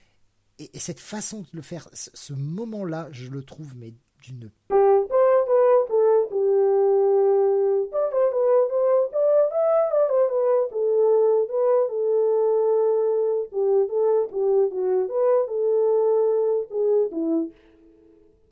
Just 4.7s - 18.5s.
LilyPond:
\new Staff \with { instrumentName = "horn" } { \time 4/4 \tempo 4 = 150 g'4 c''4 b'4 a'4 | g'1 | d''8 c''8 b'4 c''4 d''4 | e''4 d''8 c''8 b'4 a'4~ |
a'4 b'4 a'2~ | a'2 g'4 a'4 | g'4 fis'4 b'4 a'4~ | a'2 gis'4 e'4 | }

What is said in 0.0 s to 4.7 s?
et, et cette façon de le faire, ce, ce moment-là, je le trouve mais d'une